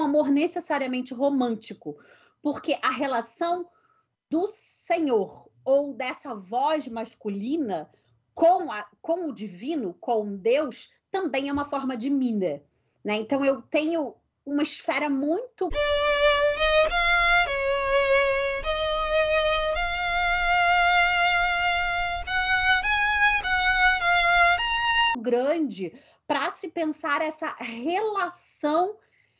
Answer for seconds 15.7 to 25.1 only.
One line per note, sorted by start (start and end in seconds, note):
15.74 16.56 D5
16.56 16.85 D#5
16.90 17.46 F5
17.46 18.63 C#5
18.63 19.75 D#5
19.75 22.22 F5
22.27 22.83 F#5
22.83 23.41 G#5
23.43 24.00 F#5
24.00 24.58 F5
24.58 25.15 A#5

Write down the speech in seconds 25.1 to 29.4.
grande para se pensar essa relação